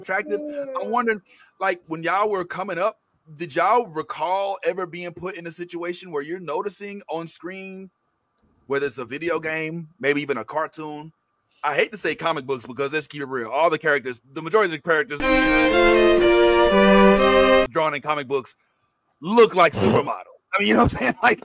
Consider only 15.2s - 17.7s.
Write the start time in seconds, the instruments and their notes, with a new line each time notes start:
15.20 cello C4, viola D#4, violin C5 G5
15.47 cello A#3
15.69 cello A3, viola F4, violin F5
15.94 violin D#5
16.20 cello A#3, violin A#4 D5
16.69 cello G3, viola G4, violin B4
17.17 cello C4, violin C5 D#5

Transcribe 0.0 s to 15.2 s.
attractive. I'm wondering, like, when y'all were coming up, did y'all recall ever being put in a situation where you're noticing on screen, whether it's a video game, maybe even a cartoon? I hate to say comic books because let's keep it real. All the characters, the majority of the characters